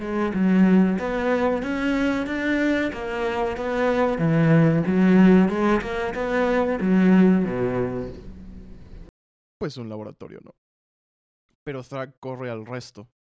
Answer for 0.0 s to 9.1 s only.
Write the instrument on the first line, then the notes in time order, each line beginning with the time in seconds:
cello
0.00 G#3
0.34 F#3
0.99 B3
1.62 C#4
2.26 D4
2.92 A#3
3.57 B3
4.18 E3
4.86 F#3
5.48 G#3
5.81 A#3
6.14 B3
6.80 F#3
7.45 B2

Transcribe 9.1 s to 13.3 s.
pues un laboratorio, ¿no? Pero Thrak corre al resto.